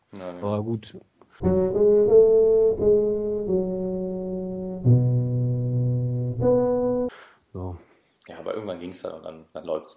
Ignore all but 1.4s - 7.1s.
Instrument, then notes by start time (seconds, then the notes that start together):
tuba
1.43 F#3
1.73 G#3
2.07 A3
2.80 G#3
3.47 F#3
4.84 B2
6.41 B3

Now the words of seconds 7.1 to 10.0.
Ja. ja, aber irgendwann ging es dann und dann, dann läuft es.